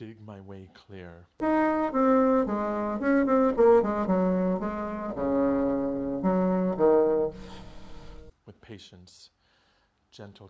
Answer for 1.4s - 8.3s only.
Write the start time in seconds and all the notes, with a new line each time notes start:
1.40 D#4
1.92 C4
2.45 G#3
2.99 C#4
3.26 C4
3.56 A#3
3.82 G#3
4.06 F#3
4.59 G#3
5.15 C#3
6.22 F#3
6.76 D#3